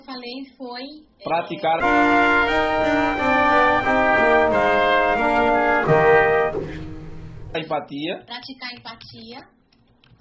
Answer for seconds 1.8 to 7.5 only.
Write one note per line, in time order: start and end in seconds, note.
1.80 2.47 D4
1.80 2.48 F4
1.80 3.17 A#4
1.80 2.47 F5
2.47 2.80 D#4
2.47 3.15 D#4
2.47 4.49 G5
2.83 3.17 D4
3.16 3.50 C4
3.16 3.84 D4
3.16 3.83 D5
3.50 3.81 B3
3.81 4.15 C4
3.81 5.19 D#4
3.81 4.50 G4
4.17 4.50 A#3
4.50 5.16 G#3
4.50 5.17 C5
4.50 5.86 F5
5.16 5.83 A#3
5.16 5.84 D4
5.16 5.51 A#4
5.54 5.86 G#4
5.84 6.54 D#3
5.84 6.52 A#3
5.84 6.54 G4
5.84 6.53 D#5